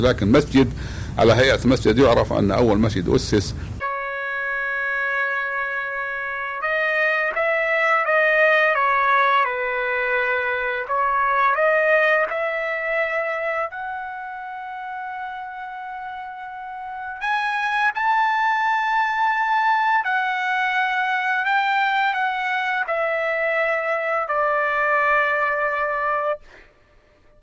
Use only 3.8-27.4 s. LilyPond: \new Staff \with { instrumentName = "trumpet" } { \time 4/4 \tempo 4 = 85 cis''1 | dis''4 e''4 dis''4 cis''4 | b'2 cis''4 dis''4 | e''2 fis''2~ |
fis''2. gis''4 | a''2. fis''4~ | fis''4 g''4 fis''4 e''4~ | e''4 d''2. | }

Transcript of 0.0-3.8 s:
لكن مسجد على هيئة مسجد يعرف أن أول مسجد أسس